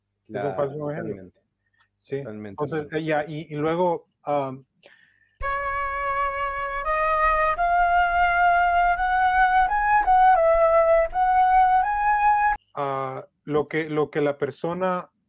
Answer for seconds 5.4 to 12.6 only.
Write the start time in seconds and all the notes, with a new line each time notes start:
5.41 C#5
6.84 D#5
7.56 F5
8.96 F#5
9.68 G#5
10.04 F#5
10.35 E5
11.12 F#5
11.83 G#5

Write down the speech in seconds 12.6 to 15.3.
lo, que, lo que la persona,